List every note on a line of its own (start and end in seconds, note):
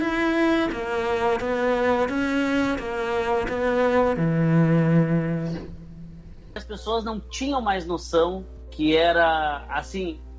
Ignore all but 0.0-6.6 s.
0.00 0.69 E4
0.71 1.40 A#3
1.40 2.09 B3
2.09 2.78 C#4
2.78 3.47 A#3
3.48 4.16 B3
4.16 5.54 E3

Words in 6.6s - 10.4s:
as pessoas não tinham mais noção que era assim,